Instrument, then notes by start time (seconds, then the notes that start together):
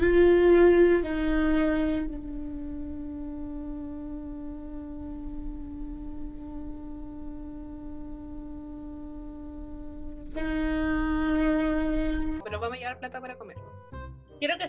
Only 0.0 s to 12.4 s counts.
viola
0.00 F4
1.03 D#4
2.06 D4
10.34 D#4